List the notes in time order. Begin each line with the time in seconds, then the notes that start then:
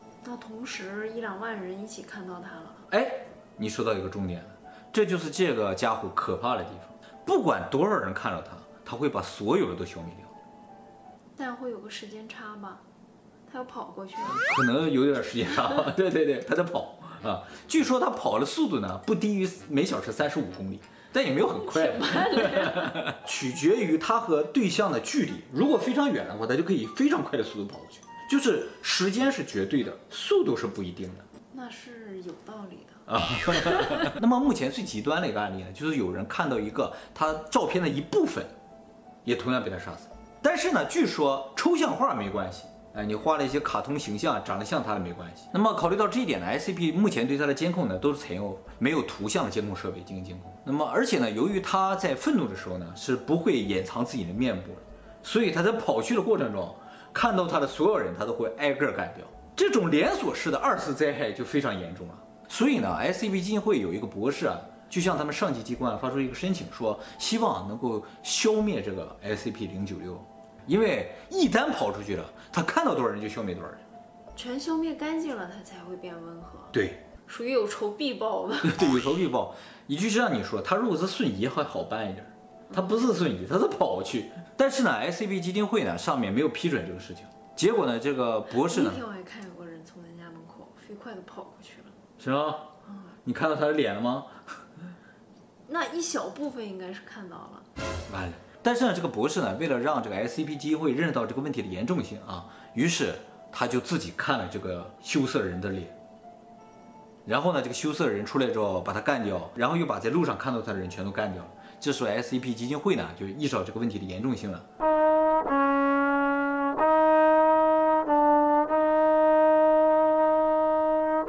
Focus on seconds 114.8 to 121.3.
114.80 D#4
115.48 C#4
116.79 D#4
118.06 D4
118.68 D#4